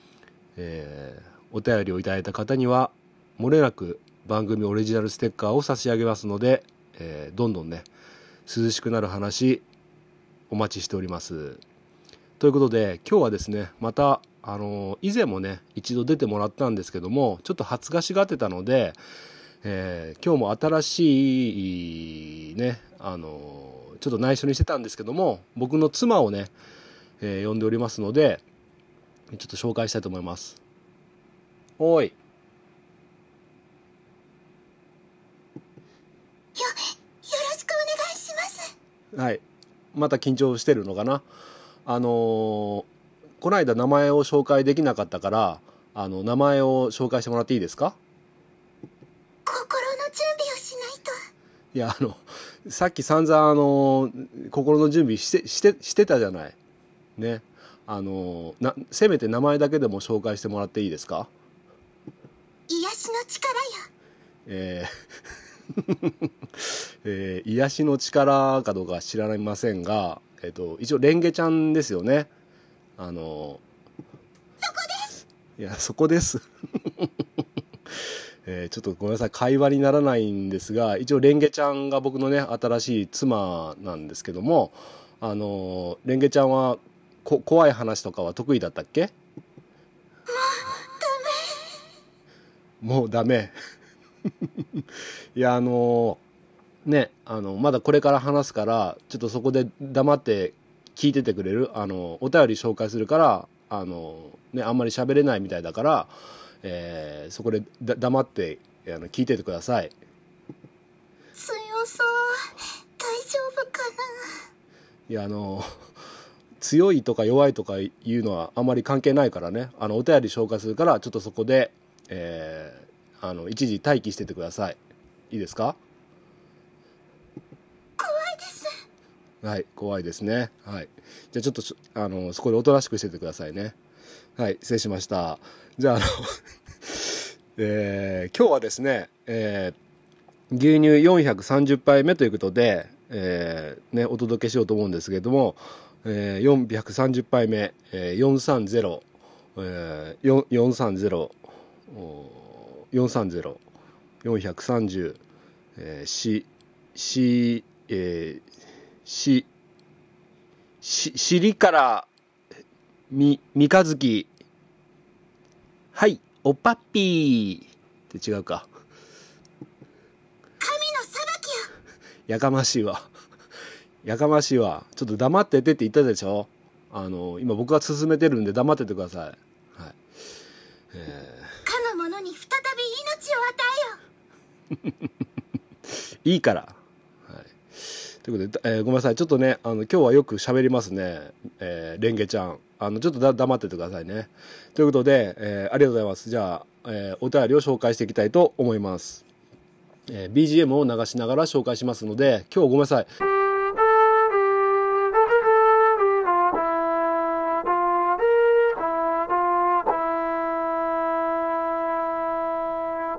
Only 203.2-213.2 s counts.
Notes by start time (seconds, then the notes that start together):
203.20 G4
203.77 A4
204.30 G4
205.13 A4
205.28 A#4
205.42 A4
205.97 G4
206.25 F4
206.55 E4
207.65 F4
208.18 A#4
208.79 E4
209.29 F4
209.89 E4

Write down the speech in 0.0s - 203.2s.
えーお便りをいただいた方には漏れなく番組オリジナルステッカーを差し上げますので、えーどんどんね涼しくなる話お待ちしております。ということで今日はですねまたあの以前もね一度出てもらったんですけどもちょっと発芽しがってたので、えー今日も新しいねあのちょっと内緒にしてたんですけども僕の妻をね、えー呼んでおりますのでちょっと紹介したいと思います。おい。よろしくお願いします。はい。また緊張してるのかな？あのーこの間名前を紹介できなかったからあの名前を紹介してもらっていいですか？心の準備をしないと。いやあのさっき散々あの心の準備してしてしてたじゃない。ね。あのなせめて名前だけでも紹介してもらっていいですか？癒しの力よ。えーえー癒しの力かどうかは知らませんが、えっと一応レンゲちゃんですよね。あのそこです。いやそこですえーちょっとごめんなさい。会話にならないんですが一応レンゲちゃんが僕のね新しい妻なんですけどもあのレンゲちゃんはこ怖い話とかは得意だったっけ？もうダメ。いやあのねあのまだこれから話すからちょっとそこで黙って聞いててくれる？あのお便り紹介するからあの、ね、あんまり喋れないみたいだから、えーそこでだ黙ってあの聞いててください強そう大丈夫かな？いやあの強いとか弱いとかいうのはあまり関係ないからねあのお便り紹介するからちょっとそこで、えーあの一時待機しててくださいいいですか？怖いですはい、怖いですね。はい。じゃあちょっとし、あの、そこでおとなしくしててくださいね。はい、失礼しました。じゃあ、あの、えー今日はですね、えー 牛乳430杯目ということで、えーね、お届けしようと思うんですけれども、えー430杯目、えー430、えー、430、430、430、えー、し、し、えーし、し、尻から、み、三日月。はい、おっぱっぴー。って違うか。神の裁きよやかましいわ。やかましいわ。ちょっと黙っててって言ったでしょあの、今僕が進めてるんで黙っててください。はい。えかの者に再び命を与ーいいから。はい。ということで、えーごめんなさい。ちょっとね、あの、今日はよく喋りますね。えーレンゲちゃん。あの、ちょっとだ黙っててくださいね。ということで、えーありがとうございます。じゃあ、えーお便りを紹介していきたいと思います。えー BGM を流しながら紹介しますので、今日ごめんなさい。